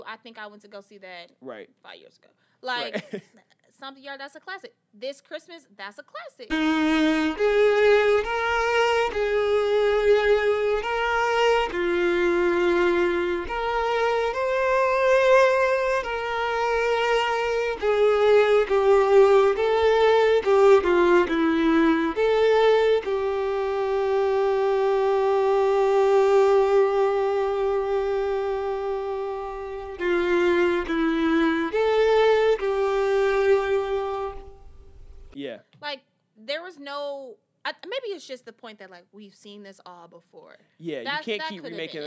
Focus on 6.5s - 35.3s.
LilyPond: \new Staff \with { instrumentName = "violin" } { \time 4/4 \tempo 4 = 69 dis'4 gis'4 ais'4 gis'4~ | gis'4 ais'4 f'2 | ais'4 c''2 ais'4~ | ais'4 gis'4 g'4 a'4 |
g'8 f'8 e'4 a'4 g'4~ | g'1~ | g'2. f'4 | e'4 a'4 g'2 | }